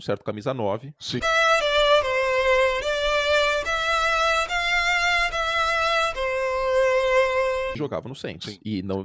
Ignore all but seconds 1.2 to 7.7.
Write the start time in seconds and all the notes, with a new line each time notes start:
1.21 E5
1.60 D5
2.01 C5
2.81 D5
3.65 E5
4.48 F5
5.31 E5
6.15 C5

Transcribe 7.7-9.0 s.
jogava no Saints. Sim. E não